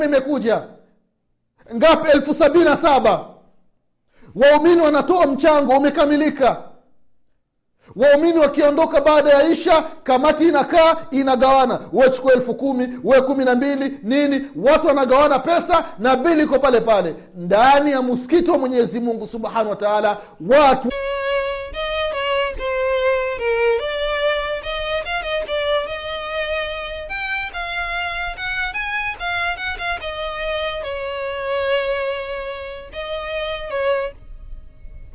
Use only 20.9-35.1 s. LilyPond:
\new Staff \with { instrumentName = "violin" } { \time 4/4 \tempo 4 = 145 cis''2 dis''4 cis''4 | c''2 ais'4 d''4~ | d''4 dis''4 f''8 dis''8 d''4 | dis''2. g''4 |
f''2 fis''4 gis''4 | f''4 fis''8 f''8 dis''2 | cis''1~ | cis''4 dis''2 cis''4 | }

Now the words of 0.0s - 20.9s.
imekuja. Ngapi? Elfu sabini na saba. Waumini wanatoa mchango umekamilika waumini wakiondoka baada ya isha kamati inakaa inagawana. Wechukua elfu kumi we kumi na mbili nini? Watu wanagawana pesa na bili iko pale pale. Ndani ya msikiti wa mwenyezi mungu subhanahu wa watu